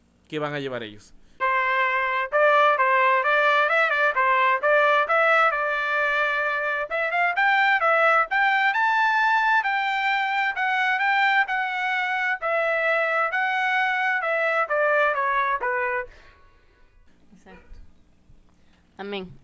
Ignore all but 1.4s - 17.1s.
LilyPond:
\new Staff \with { instrumentName = "trumpet" } { \time 4/4 \tempo 4 = 131 c''2 d''4 c''4 | d''4 e''8 d''8 c''4 d''4 | e''4 d''2. | e''8 f''8 g''4 e''4 g''4 |
a''2 g''2 | fis''4 g''4 fis''2 | e''2 fis''2 | e''4 d''4 cis''4 b'4 | }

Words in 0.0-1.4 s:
que van a llevar ellos.